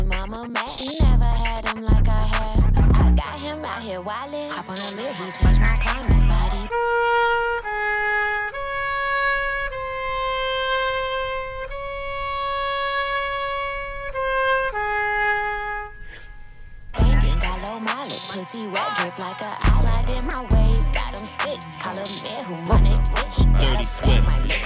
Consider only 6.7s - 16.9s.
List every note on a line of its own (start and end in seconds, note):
6.70 7.61 A#4
7.63 8.52 G#4
8.52 9.70 C#5
9.70 11.67 C5
11.69 14.12 C#5
14.13 14.72 C5
14.72 15.93 G#4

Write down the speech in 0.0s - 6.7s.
mama mad, she never had him like I had. I got him out here wildin', hop on a lyre, he changed my climate. Body